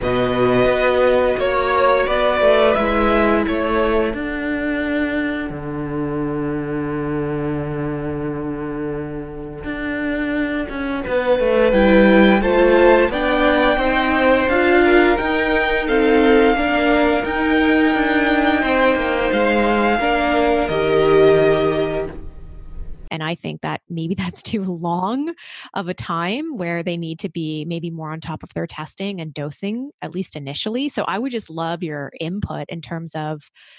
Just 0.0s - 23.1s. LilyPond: <<
  \new Staff \with { instrumentName = "violin" } { \time 4/4 \tempo 4 = 87 dis''2 cis''4 d''4 | e''4 cis''4 fis''2~ | fis''1~ | fis''1~ |
fis''4 g''4 a''4 g''4~ | g''4 f''4 g''4 f''4~ | f''4 g''2. | f''2 dis''2 | }
  \new Staff \with { instrumentName = "violin" } { \time 4/4 b'2 cis''4 b'4~ | b'4 a'2.~ | a'1~ | a'1 |
b'2 c''4 d''4 | c''4. ais'4. a'4 | ais'2. c''4~ | c''4 ais'2. | }
  \new Staff \with { instrumentName = "viola" } { \time 4/4 fis'1 | e'2 d'2~ | d'1~ | d'1~ |
d'4 e'4 f'4 d'4 | dis'4 f'4 dis'4 c'4 | d'4 dis'2.~ | dis'4 d'4 g'2 | }
  \new Staff \with { instrumentName = "cello" } { \time 4/4 b,4 b4 ais4 b8 a8 | gis4 a4 d'2 | d1~ | d2 d'4. cis'8 |
b8 a8 g4 a4 b4 | c'4 d'4 dis'2 | ais4 dis'4 d'4 c'8 ais8 | gis4 ais4 dis2 | }
>>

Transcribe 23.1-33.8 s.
And I think that maybe that's too long of a time where they need to be maybe more on top of their testing and dosing, at least initially. So I would just love your input in terms of